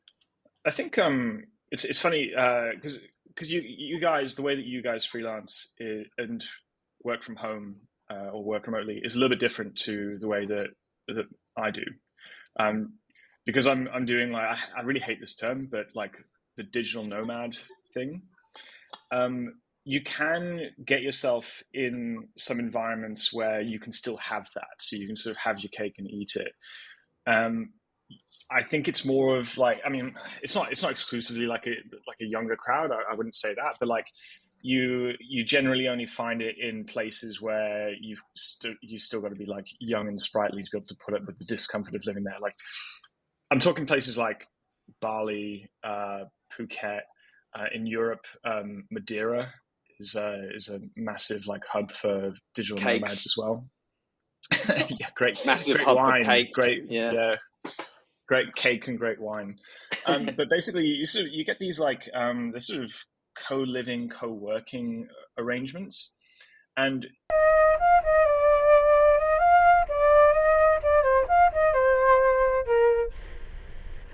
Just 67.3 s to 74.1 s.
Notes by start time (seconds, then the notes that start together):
67.30 D#5
67.79 F5
68.03 D#5
68.25 D5
69.18 D#5
69.38 F5
69.88 D5
70.32 D#5
70.82 D5
71.03 C5
71.28 F5
71.52 D#5
71.73 C5
72.65 A#4